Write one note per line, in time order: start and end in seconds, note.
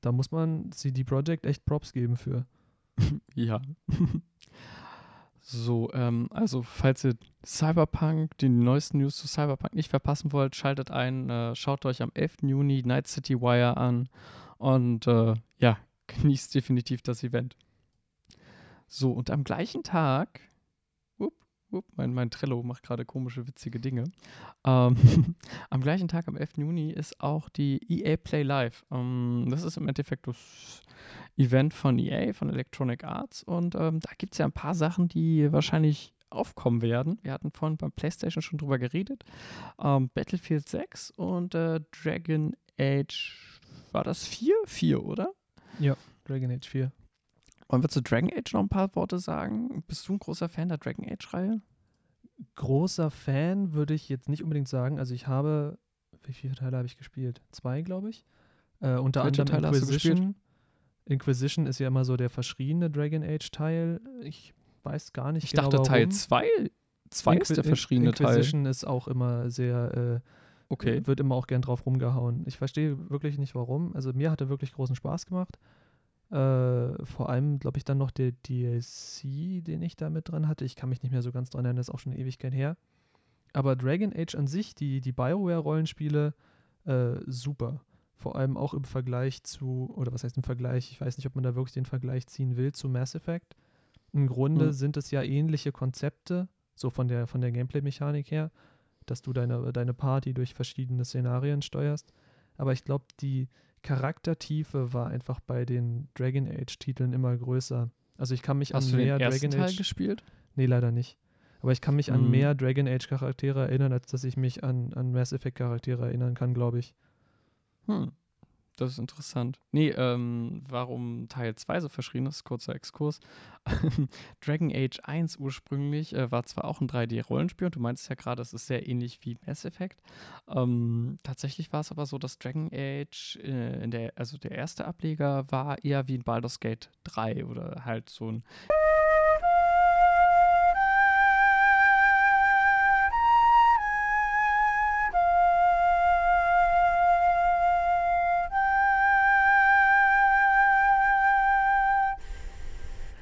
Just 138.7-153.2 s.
138.70 139.37 D#5
139.41 140.74 F5
140.74 143.10 G5
143.10 143.77 A#5
143.77 145.12 G#5
145.12 148.49 F5
148.49 152.20 G5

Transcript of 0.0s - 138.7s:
Da muss man CD Projekt echt Props geben für. ja. so, ähm, also falls ihr Cyberpunk, die neuesten News zu Cyberpunk nicht verpassen wollt, schaltet ein, äh, schaut euch am 11. Juni Night City Wire an und äh, ja, genießt definitiv das Event. So, und am gleichen Tag mein, mein Trello macht gerade komische, witzige Dinge. Ähm, am gleichen Tag, am 11. Juni, ist auch die EA Play Live. Ähm, das ist im Endeffekt das Event von EA, von Electronic Arts. Und ähm, da gibt es ja ein paar Sachen, die wahrscheinlich aufkommen werden. Wir hatten vorhin beim PlayStation schon drüber geredet. Ähm, Battlefield 6 und äh, Dragon Age, war das 4? 4, oder? Ja, Dragon Age 4. Wollen wir zu Dragon Age noch ein paar Worte sagen? Bist du ein großer Fan der Dragon Age-Reihe? Großer Fan würde ich jetzt nicht unbedingt sagen. Also ich habe, wie viele Teile habe ich gespielt? Zwei, glaube ich. Äh, unter Welche anderem Teile Inquisition. Inquisition ist ja immer so der verschriene Dragon Age-Teil. Ich weiß gar nicht ich genau. Ich dachte, Teil 2 zwei ist der verschriene Teil. Inquisition ist auch immer sehr. Äh, okay. Wird immer auch gern drauf rumgehauen. Ich verstehe wirklich nicht warum. Also mir hat er wirklich großen Spaß gemacht. Äh, vor allem, glaube ich, dann noch der DLC, den ich da mit dran hatte. Ich kann mich nicht mehr so ganz dran erinnern, das ist auch schon eine Ewigkeit her. Aber Dragon Age an sich, die, die BioWare-Rollenspiele, äh, super. Vor allem auch im Vergleich zu, oder was heißt im Vergleich? Ich weiß nicht, ob man da wirklich den Vergleich ziehen will zu Mass Effect. Im Grunde mhm. sind es ja ähnliche Konzepte, so von der, von der Gameplay-Mechanik her, dass du deine, deine Party durch verschiedene Szenarien steuerst. Aber ich glaube, die, Charaktertiefe war einfach bei den Dragon Age-Titeln immer größer. Also ich kann mich Hast an mehr Dragon Teil Age gespielt? Nee, leider nicht. Aber ich kann mich mhm. an mehr Dragon Age Charaktere erinnern, als dass ich mich an, an Mass Effect Charaktere erinnern kann, glaube ich. Hm. Das ist interessant. Nee, ähm, warum Teil 2 so verschrien ist, kurzer Exkurs. Dragon Age 1 ursprünglich äh, war zwar auch ein 3D-Rollenspiel und du meinst ja gerade, es ist sehr ähnlich wie Mass Effect. Ähm, tatsächlich war es aber so, dass Dragon Age, äh, in der, also der erste Ableger, war eher wie ein Baldur's Gate 3 oder halt so ein